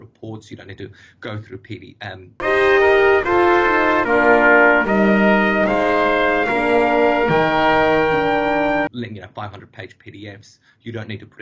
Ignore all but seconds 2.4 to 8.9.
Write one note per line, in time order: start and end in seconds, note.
2.40 3.21 D#4
2.40 3.23 G4
2.40 2.81 C5
2.40 3.22 D#5
2.81 3.21 A#4
3.23 3.63 F4
3.23 4.04 F4
3.23 4.06 A4
3.23 4.05 C5
3.64 4.04 D#4
4.04 4.84 A#3
4.04 4.85 D4
4.04 4.85 F4
4.04 4.86 A#4
4.84 5.65 G3
4.84 6.48 D#4
4.84 5.66 A#4
4.84 5.66 D#5
5.66 6.47 G#3
5.66 6.47 C5
5.66 7.28 F5
6.47 7.28 A#3
6.47 7.26 D4
6.47 8.87 A#4
7.26 8.87 D#3
7.26 8.07 D#4
7.26 8.87 G5
8.11 8.87 D4